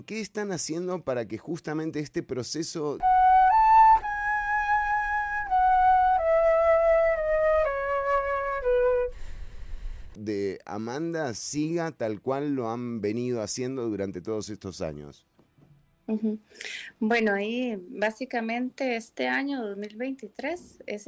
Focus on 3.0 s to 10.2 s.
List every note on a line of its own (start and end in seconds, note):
3.00 3.49 F#5
3.49 3.99 A5
4.02 5.47 G#5
5.47 6.18 F#5
6.18 7.16 E5
7.16 7.64 D#5
7.64 8.62 C#5
8.62 9.11 B4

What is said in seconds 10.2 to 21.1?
de Amanda siga tal cual lo han venido haciendo durante todos estos años? Bueno, ahí básicamente este año 2023 es